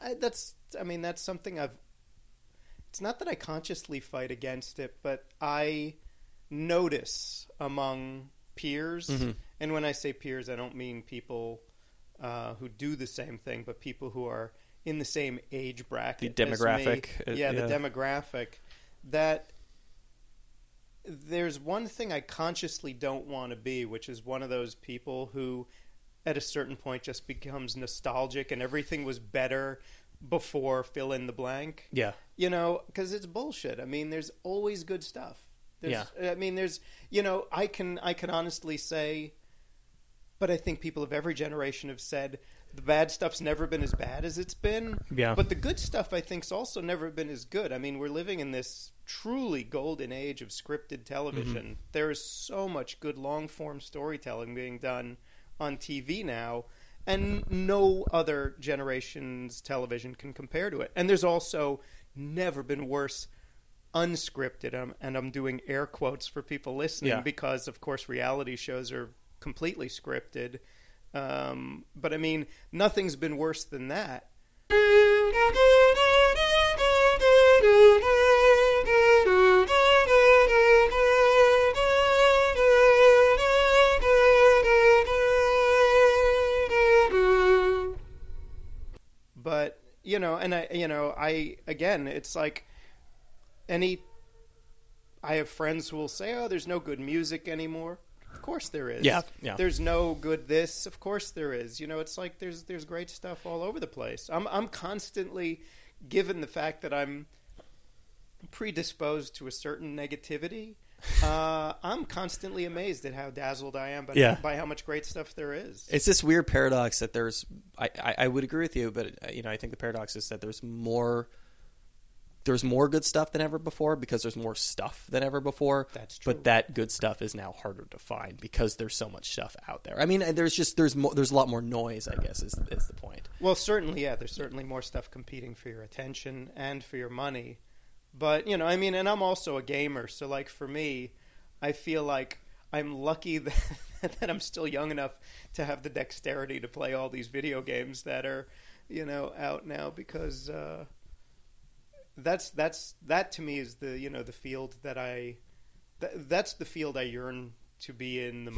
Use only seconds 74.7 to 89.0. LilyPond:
\new Staff \with { instrumentName = "violin" } { \time 4/4 \tempo 4 = 145 gis'4. ais'8 c''4 cis''4 | dis''4 cis''4 c''4 gis'4 | b'2 ais'4 fis'4 | cis''4 b'4 ais'4 b'4~ |
b'4 cis''2 b'4~ | b'4 cis''4. b'4. | ais'4 b'2.~ | b'4 ais'4 fis'2 | }